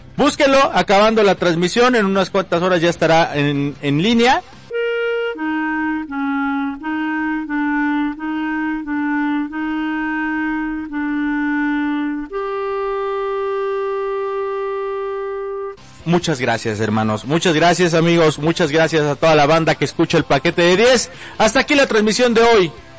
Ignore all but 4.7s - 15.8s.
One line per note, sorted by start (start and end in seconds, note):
4.70 5.35 A#4
5.35 6.04 D#4
6.07 6.76 C#4
6.80 7.46 D#4
7.46 8.15 D4
8.15 8.83 D#4
8.83 9.49 D4
9.49 10.87 D#4
10.89 12.27 D4
12.30 15.74 G4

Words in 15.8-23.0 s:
Muchas gracias hermanos, muchas gracias amigos, muchas gracias a toda la banda que escucha el paquete de 10. Hasta aquí la transmisión de hoy